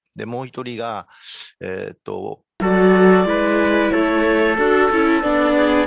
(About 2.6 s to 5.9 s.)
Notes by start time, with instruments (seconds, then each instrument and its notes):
2.60 cello F#3, viola F#4, trumpet A4, clarinet D5
3.25 cello G#3, viola E4, trumpet B4
3.91 cello A3, trumpet A4, clarinet C#5
4.56 cello D4, viola F#4, clarinet A4
4.90 cello C#4, viola E4
5.21 cello B3, viola D4, clarinet D5
5.56 trumpet G#4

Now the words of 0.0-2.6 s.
で、もう1人が、えっと、